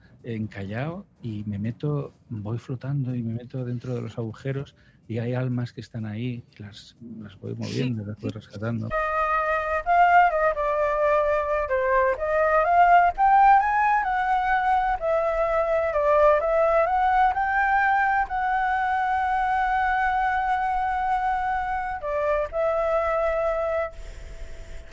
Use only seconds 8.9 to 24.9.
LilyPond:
\new Staff \with { instrumentName = "flute" } { \time 4/4 \tempo 4 = 128 dis''2 f''4 dis''8 d''8~ | d''2 c''4 dis''4 | f''4 g''4 gis''4 fis''4~ | fis''4 e''2 d''4 |
e''4 fis''4 g''2 | fis''1~ | fis''1 | d''4 e''2. | }